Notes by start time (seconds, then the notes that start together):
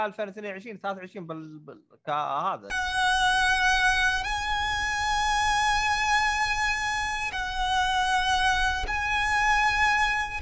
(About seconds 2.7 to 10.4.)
2.70 F#5
4.23 G#5
7.32 F#5
8.87 G#5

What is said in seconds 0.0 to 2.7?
2022 23 بال... بال... كهذا